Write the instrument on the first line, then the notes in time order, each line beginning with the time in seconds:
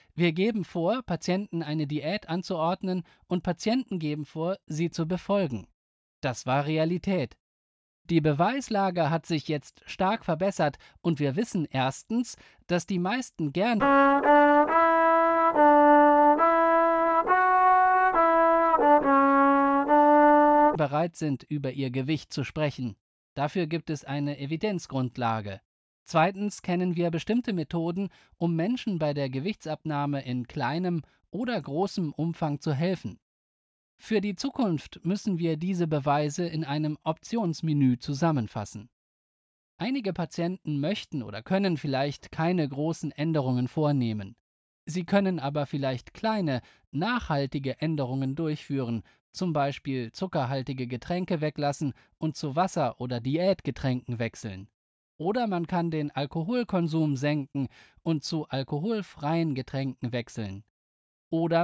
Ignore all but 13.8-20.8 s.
trombone
13.80 C#4
14.23 D4
14.68 E4
15.54 D4
16.37 E4
17.27 F#4
18.14 E4
18.80 D4
19.02 C#4
19.87 D4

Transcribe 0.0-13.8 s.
wir geben vor, Patienten eine Diät anzuordnen und Patienten geben vor, sie zu befolgen. Das war Realität. Die Beweislage hat sich jetzt stark verbessert und wir wissen erstens, dass die meisten gern